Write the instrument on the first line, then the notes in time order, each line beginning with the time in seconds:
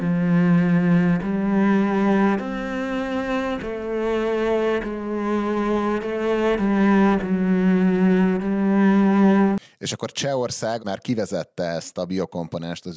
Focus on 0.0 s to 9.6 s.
cello
0.00 F3
1.22 G3
2.38 C4
3.61 A3
4.83 G#3
6.02 A3
6.58 G3
7.22 F#3
8.40 G3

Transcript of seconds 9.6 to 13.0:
És akkor Csehország már kivezette ezt a biokomponenst az